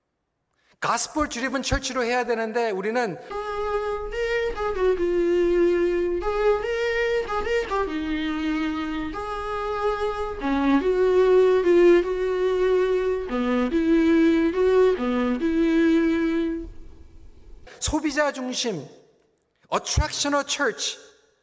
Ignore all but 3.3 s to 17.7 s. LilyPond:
\new Staff \with { instrumentName = "viola" } { \time 4/4 \tempo 4 = 144 gis'2 ais'4 gis'8 fis'8 | f'2. gis'4 | ais'4. gis'8 ais'8 g'8 dis'4~ | dis'2 gis'2~ |
gis'4 cis'4 fis'2 | f'4 fis'2. | b4 e'2 fis'4 | b4 e'2. | }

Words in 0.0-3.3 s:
가스폴 드리븐 철치로 해야 되는데 우리는